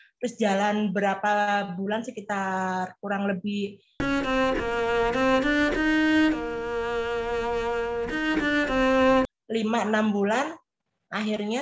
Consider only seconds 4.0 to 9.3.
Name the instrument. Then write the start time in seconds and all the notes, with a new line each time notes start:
cello
4.00 C#4
4.24 C4
4.58 A#3
5.13 C4
5.43 D4
5.75 D#4
6.32 A#3
8.09 D#4
8.40 D4
8.67 C4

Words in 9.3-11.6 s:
5-6 bulan akhirnya